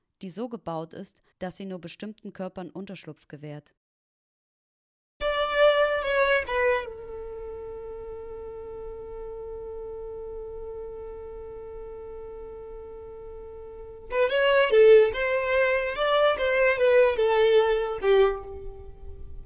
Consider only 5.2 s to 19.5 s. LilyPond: \new Staff \with { instrumentName = "violin" } { \time 4/4 \tempo 4 = 145 d''2 cis''4 b'4 | a'1~ | a'1~ | a'1~ |
a'1~ | a'4. b'8 cis''4 a'4 | c''2 d''4 c''4 | b'4 a'2 g'4 | }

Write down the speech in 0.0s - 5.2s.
die so gebaut ist, dass sie nur bestimmten Körpern Unterschlupf gewährt?